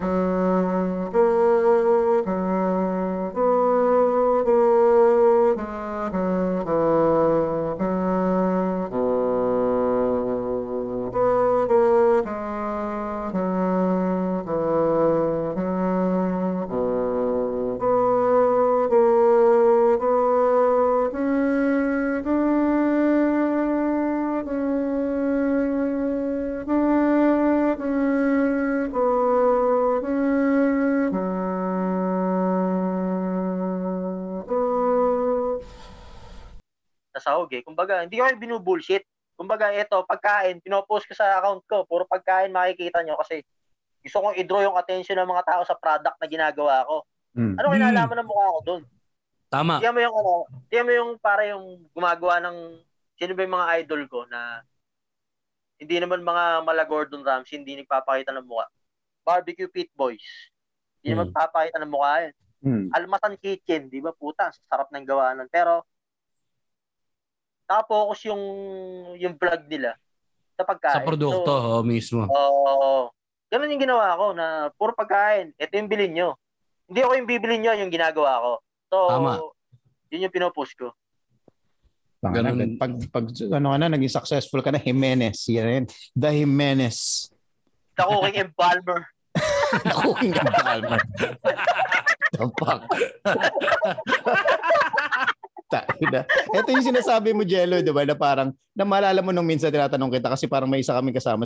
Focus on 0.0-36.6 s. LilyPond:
\new Staff \with { instrumentName = "bassoon" } { \time 4/4 \tempo 4 = 54 fis4 ais4 fis4 b4 | ais4 gis8 fis8 e4 fis4 | b,2 b8 ais8 gis4 | fis4 e4 fis4 b,4 |
b4 ais4 b4 cis'4 | d'2 cis'2 | d'4 cis'4 b4 cis'4 | fis2. b4 | }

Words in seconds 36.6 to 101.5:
sa sahog eh. Kumbaga, hindi ko kayo binubullshit. Kumbaga, ito, pagkain, pinopost ko sa account ko, puro pagkain makikita nyo kasi gusto kong i-draw yung attention ng mga tao sa product na ginagawa ko. Hmm. Ano kinalaman ng mukha ko doon? Tama. Tiyan mo yung ano, tiyan mo yung para yung gumagawa ng sino ba yung mga idol ko na hindi naman mga mala Gordon Ramsay, hindi nagpapakita ng mukha. Barbecue Pit Boys. Hindi naman Hmm. papakita ng mukha yan. Hmm. Almatan Kitchen, di ba puta, sarap ng gawa nun. Pero nakapokus yung yung vlog nila sa pagkain. Sa produkto, So, oh, mismo. Oo. ganun yung ginawa ko na puro pagkain. Ito yung bilhin nyo. Hindi ako yung bibilin nyo, yung ginagawa ko. So, Tama. yun yung pinopost ko. Ganun. pag, pag, ano ka na, naging successful ka na, Jimenez. Yan. The Jimenez. Sa cooking embalmer. Cooking ka Palmer. The fuck? Ito yung sinasabi mo, Jello, di ba? Na parang, na maalala mo nung minsan tinatanong kita kasi parang may isa kami kasama